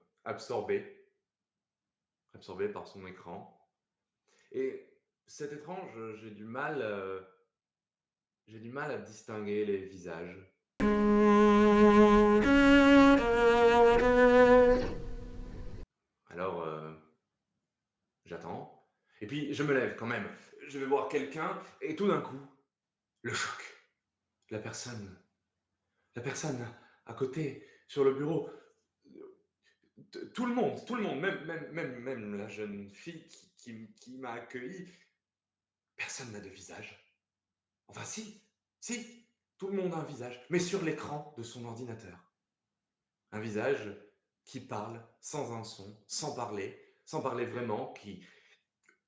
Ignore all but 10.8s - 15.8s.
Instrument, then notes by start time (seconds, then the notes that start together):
cello
10.80 G#3
12.44 C#4
13.18 A#3
14.00 B3